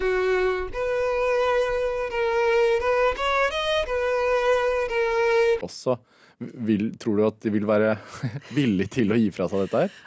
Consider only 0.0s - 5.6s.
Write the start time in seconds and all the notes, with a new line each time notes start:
0.00 F#4
0.73 B4
2.10 A#4
2.80 B4
3.16 C#5
3.50 D#5
3.86 B4
4.88 A#4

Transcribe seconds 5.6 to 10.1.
også. Vil, tror du at de vil være villige til å gi fra seg dette her?